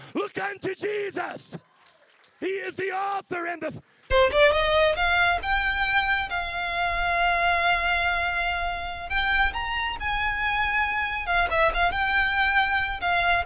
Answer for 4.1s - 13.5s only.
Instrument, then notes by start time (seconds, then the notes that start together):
violin
4.10 C5
4.31 D5
4.52 D#5
4.95 F5
5.42 G5
6.29 F5
9.09 G5
9.53 A#5
10.00 G#5
11.26 F5
11.50 E5
11.73 F5
11.91 G5
13.01 F5